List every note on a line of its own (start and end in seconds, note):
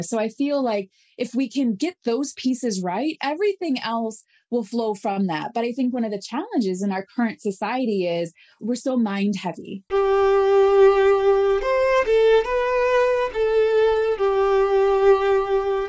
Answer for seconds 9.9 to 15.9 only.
9.90 11.61 G4
11.61 12.04 C5
12.05 12.44 A4
12.44 13.30 B4
13.33 14.17 A4
14.17 15.88 G4